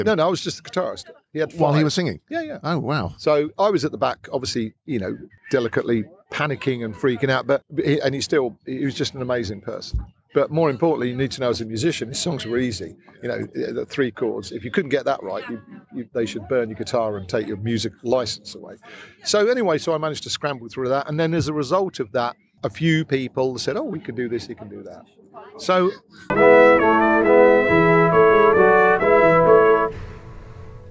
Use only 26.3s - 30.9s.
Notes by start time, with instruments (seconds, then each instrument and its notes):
26.30 tuba G#3, horn E4, trumpet E5
26.38 trombone B3
26.78 tuba A3, trombone A3, trumpet C#5
27.00 trumpet D5
27.22 tuba G#3, trombone B3, trumpet E5
27.67 tuba E3, trombone E4, horn G#4
28.11 tuba A3, horn A4, trumpet C#5
28.30 tuba G#3
28.53 tuba F#3, trombone F#4, trumpet D5
28.99 tuba G#3, trombone E4, horn B4, trumpet E5
29.20 tuba E3
29.45 tuba A3, trumpet C#5
29.65 horn A4